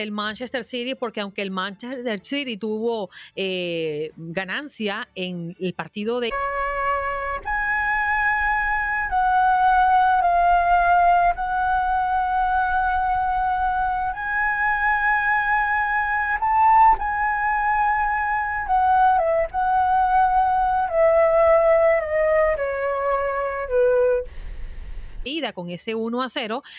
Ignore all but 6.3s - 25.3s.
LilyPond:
\new Staff \with { instrumentName = "flute" } { \time 4/4 \tempo 4 = 107 cis''2 gis''2~ | gis''4 fis''2 f''4~ | f''4 fis''2.~ | fis''2 gis''2~ |
gis''2 a''4 gis''4~ | gis''2 fis''4 e''8 fis''8~ | fis''2 e''2 | dis''4 cis''2 b'4 | }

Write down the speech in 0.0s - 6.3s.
el Manchester City, porque aunque el Manchester City tuvo eh, ganancia en el partido de